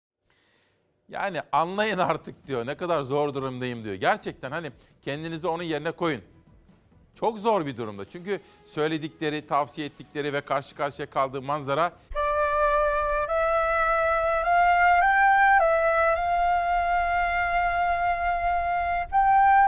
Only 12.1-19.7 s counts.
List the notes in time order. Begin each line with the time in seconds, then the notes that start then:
12.14 D5
13.27 E5
14.44 F5
15.01 G5
15.59 E5
16.15 F5
19.11 G5